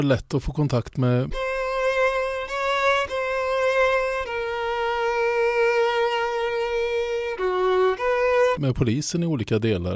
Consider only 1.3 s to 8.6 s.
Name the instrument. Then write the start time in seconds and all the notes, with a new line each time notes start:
violin
1.33 C5
2.47 C#5
3.08 C5
4.25 A#4
7.38 F#4
7.97 B4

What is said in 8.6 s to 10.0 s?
med polisen i olika delar.